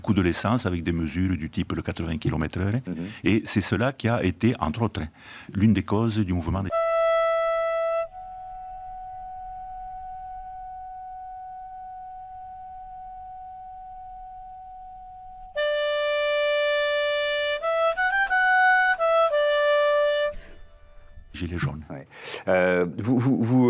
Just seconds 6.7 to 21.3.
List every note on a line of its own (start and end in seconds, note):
6.70 8.06 E5
8.06 15.55 F#5
15.55 17.59 D5
17.61 17.95 E5
17.96 18.11 F#5
18.11 18.28 G5
18.29 18.97 F#5
18.98 19.30 E5
19.30 20.32 D5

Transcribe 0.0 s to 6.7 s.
coût de l'essence, avec des mesures du type le 80 km/h. Mmh. Et c'est cela qui a été, entre autres, l'une des causes du mouvement des